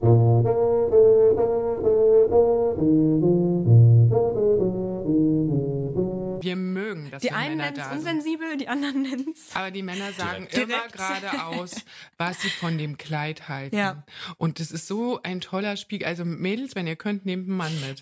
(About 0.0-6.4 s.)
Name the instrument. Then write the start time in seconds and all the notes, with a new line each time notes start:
tuba
0.01 A#2
0.44 A#3
0.90 A3
1.36 A#3
1.83 A3
2.30 A#3
2.77 D#3
3.21 F3
3.65 A#2
4.11 A#3
4.35 G#3
4.58 F#3
5.04 D#3
5.48 C#3
5.95 F#3